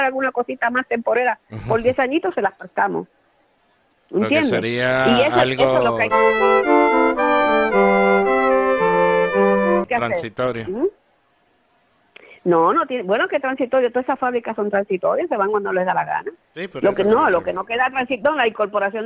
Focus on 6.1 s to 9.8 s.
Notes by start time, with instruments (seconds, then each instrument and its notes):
6.10 bassoon A3, saxophone A4 C5, trumpet E5
6.37 saxophone G4 B4
6.62 bassoon D4, saxophone F4 A4, trumpet F5
6.89 bassoon C4, saxophone E4
7.14 bassoon B3, saxophone D4 D5, trumpet G5
7.46 bassoon A3
7.69 bassoon G3, saxophone G4 B4, trumpet F5
8.24 bassoon C4, saxophone C5, trumpet E5
8.50 trumpet D5
8.76 bassoon F3, saxophone A4
9.29 bassoon G3, saxophone G4 B4
9.61 saxophone F4